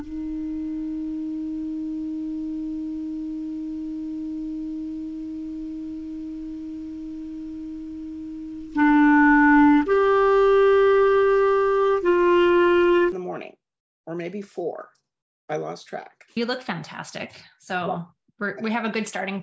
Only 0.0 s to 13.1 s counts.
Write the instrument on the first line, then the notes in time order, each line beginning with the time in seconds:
clarinet
0.00 D#4
8.74 D4
9.86 G4
12.02 F4